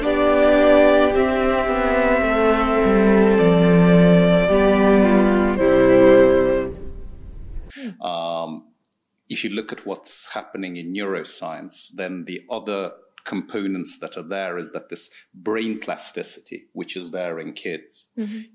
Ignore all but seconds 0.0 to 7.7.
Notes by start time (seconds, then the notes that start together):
0.00 B3 D4 G4 D5
1.14 C4 E5
1.67 B3
2.21 A3 A4
2.84 G3
3.37 F3 D5
4.47 G3 B3 G4
5.03 F4
5.56 C3 G3 E4 C5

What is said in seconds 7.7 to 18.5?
Um, if you look at what's happening in neuroscience, then the other components that are there is that this brain plasticity, which is there in kids, mm-hmm.